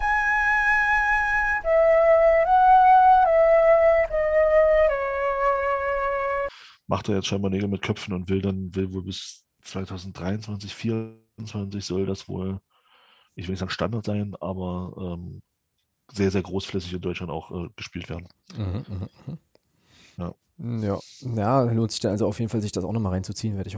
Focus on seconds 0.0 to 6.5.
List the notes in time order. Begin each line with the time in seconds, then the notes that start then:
0.00 G#5
1.63 E5
2.45 F#5
3.25 E5
4.09 D#5
4.89 C#5